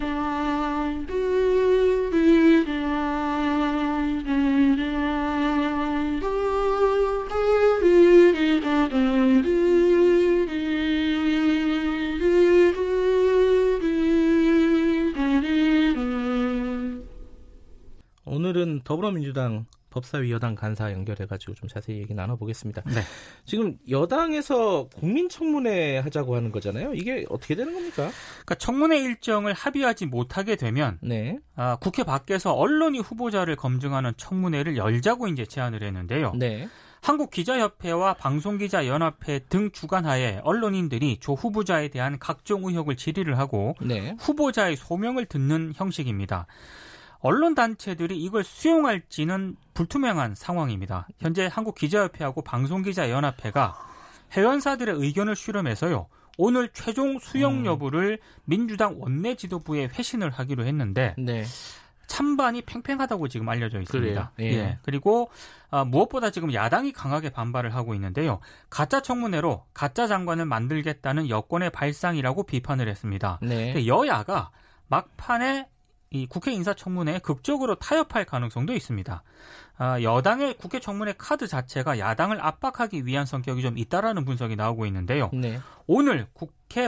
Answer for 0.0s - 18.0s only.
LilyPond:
\new Staff \with { instrumentName = "viola" } { \time 4/4 \tempo 4 = 113 d'2 fis'2 | e'4 d'2. | cis'4 d'2~ d'8. g'16~ | g'4.~ g'16 gis'4 f'4 dis'16~ |
dis'16 d'8 c'4 f'2 dis'16~ | dis'2. f'4 | fis'2 e'2~ | e'8 cis'8 dis'4 b2 | }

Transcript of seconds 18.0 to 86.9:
오늘은 더불어민주당 법사위 여당 간사 연결해가지고 좀 자세히 얘기 나눠보겠습니다. 네. 지금 여당에서 국민청문회 하자고 하는 거잖아요. 이게 어떻게 되는 겁니까? 그러니까 청문회 일정을 합의하지 못하게 되면 네. 아, 국회 밖에서 언론이 후보자를 검증하는 청문회를 열자고 이제 제안을 했는데요. 네. 한국기자협회와 방송기자연합회 등 주관하에 언론인들이 조 후보자에 대한 각종 의혹을 질의를 하고 네. 후보자의 소명을 듣는 형식입니다. 언론 단체들이 이걸 수용할지는 불투명한 상황입니다. 현재 한국 기자협회하고 방송기자연합회가 회원사들의 의견을 수렴해서요. 오늘 최종 수용 음. 여부를 민주당 원내 지도부에 회신을 하기로 했는데 네. 찬반이 팽팽하다고 지금 알려져 있습니다. 예. 예. 그리고 아, 무엇보다 지금 야당이 강하게 반발을 하고 있는데요. 가짜 청문회로 가짜 장관을 만들겠다는 여권의 발상이라고 비판을 했습니다. 네. 여야가 막판에 이 국회 인사청문회에 극적으로 타협할 가능성도 있습니다. 아, 여당의 국회 청문회 카드 자체가 야당을 압박하기 위한 성격이 좀 있다라는 분석이 나오고 있는데요. 네. 오늘 국회